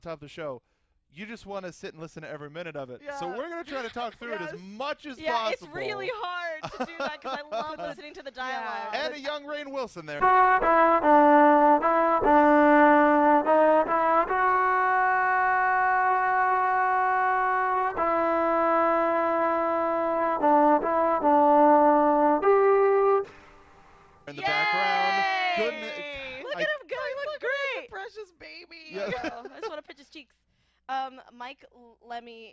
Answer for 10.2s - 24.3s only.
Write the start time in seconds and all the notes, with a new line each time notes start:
10.20 F#4
10.62 E4
11.02 D4
11.81 E4
12.24 D4
13.45 D#4
13.86 E4
14.28 F#4
17.97 E4
20.40 D4
20.82 E4
21.21 D4
22.42 G4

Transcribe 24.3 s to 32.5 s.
in the Yay! background. Goodness. Look I- at him go. He looks great. Precious baby. Yeah. I just want to pinch his cheeks. Um, Mike L- Lemmy